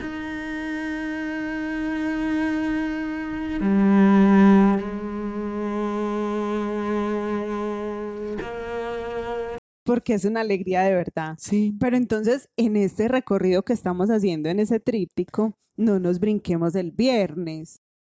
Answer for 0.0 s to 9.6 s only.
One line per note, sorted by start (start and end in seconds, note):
0.00 3.60 D#4
3.60 4.78 G3
4.78 8.38 G#3
8.41 9.58 A#3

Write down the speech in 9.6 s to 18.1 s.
porque es una alegría de verdad. Sí. Pero entonces, en este recorrido que estamos haciendo en ese tríptico, no nos brinquemos el viernes.